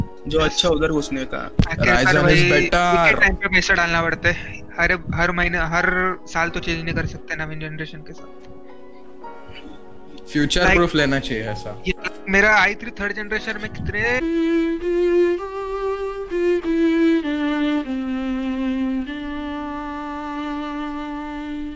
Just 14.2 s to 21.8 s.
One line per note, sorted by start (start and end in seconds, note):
14.20 14.80 E4
14.81 15.37 F4
15.37 16.28 G4
16.30 16.60 F4
16.64 17.23 E4
17.23 17.83 D4
17.84 19.05 C4
19.06 21.75 D4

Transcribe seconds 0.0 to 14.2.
जो अच्छा उधर घुसने का। Ryzen is better. टाइम पे पैसा डालना पड़ता है। हर हर महीने हर साल तो चेंज नहीं कर सकते नवीन जनरेशन के साथ। फ्यूचर प्रूफ लेना चाहिए ऐसा। मेरा आई थ्री थर्ड जनरेशन में कितने